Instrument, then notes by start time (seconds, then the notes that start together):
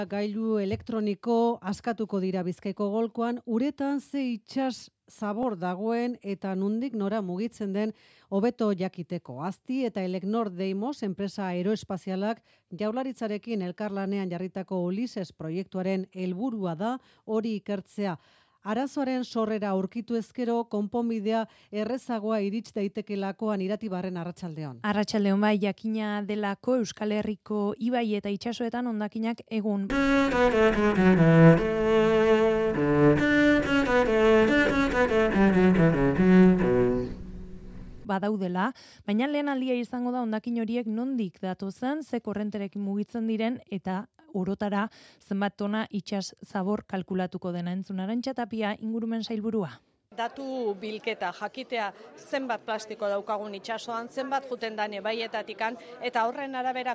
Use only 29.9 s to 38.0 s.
cello
29.90 C#4
30.32 B3
30.51 A3
30.74 G#3
30.96 F#3
31.16 E3
31.57 A3
32.75 D3
33.19 D4
33.65 C#4
33.86 B3
34.06 A3
34.48 D4
34.69 C#4
34.92 B3
35.09 A3
35.34 G3
35.53 F#3
35.77 E3
35.93 C#3
36.17 F#3
36.62 B2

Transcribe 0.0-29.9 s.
gailu elektroniko askatuko dira bizkaiko golkoan, uretan ze itxas zabor dagoen eta nundik nora mugitzen den hobeto jakiteko. Azti eta Eleknor Deimos enpresa aeroespazialak jaularitzarekin elkarlanean jarritako Ulises proiektuaren helburua da hori ikertzea. Arazoaren sorrera aurkitu ezkero konponbidea errezagoa irits daitekeelakoan iratibarren arratsaldeon. Arratsaldeon bai jakina delako Euskal Herriko ibai eta itsasoetan hondakinak egun